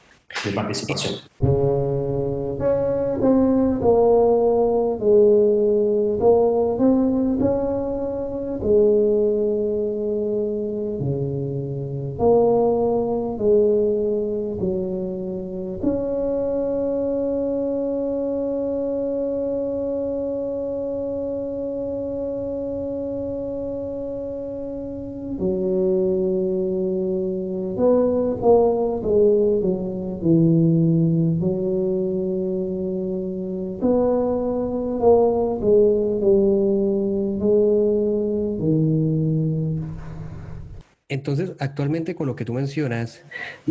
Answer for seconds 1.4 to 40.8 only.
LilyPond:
\new Staff \with { instrumentName = "tuba" } { \time 4/4 \tempo 4 = 50 cis4 cis'8 c'8 ais4 gis4 | ais8 c'8 cis'4 gis2 | cis4 ais4 gis4 fis4 | cis'1~ |
cis'1 | fis2 b8 ais8 gis8 fis8 | e4 fis2 b4 | ais8 gis8 g4 gis4 dis4 | }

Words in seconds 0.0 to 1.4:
de participación.